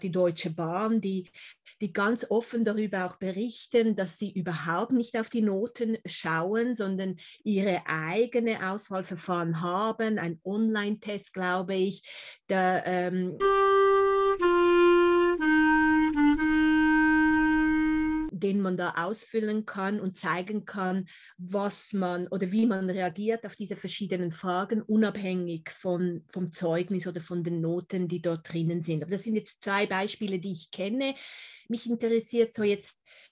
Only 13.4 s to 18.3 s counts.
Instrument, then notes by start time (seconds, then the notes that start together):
clarinet
13.40 G4
14.39 F4
15.38 D#4
16.13 D4
16.36 D#4